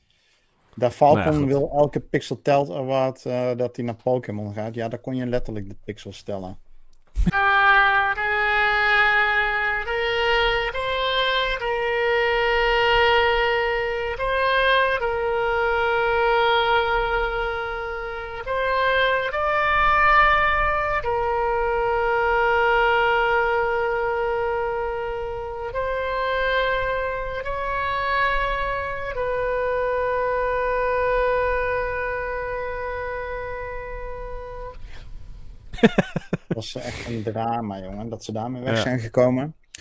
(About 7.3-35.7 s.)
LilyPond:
\new Staff \with { instrumentName = "oboe" } { \time 4/4 \tempo 4 = 70 g'4 gis'2 ais'4 | c''4 ais'2. | c''4 ais'2.~ | ais'4 c''4 d''2 |
ais'1~ | ais'4. c''2 cis''8~ | cis''4. b'2~ b'8~ | b'1 | }